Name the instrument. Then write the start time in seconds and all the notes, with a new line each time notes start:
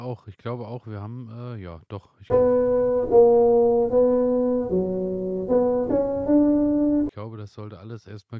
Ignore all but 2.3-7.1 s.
tuba
2.30 B3
3.10 A#3
3.90 B3
4.70 F#3
5.48 B3
5.89 C#4
6.26 D4